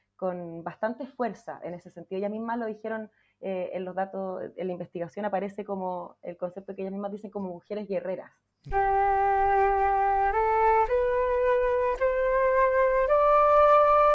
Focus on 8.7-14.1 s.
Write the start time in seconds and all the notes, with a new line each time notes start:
8.71 G4
10.32 A4
10.88 B4
11.99 C5
13.08 D5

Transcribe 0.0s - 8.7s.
con bastante fuerza en ese sentido. Ellas mismas lo dijeron eh, en los datos, en la investigación aparece como el concepto que ellas mismas dicen como mujeres guerreras.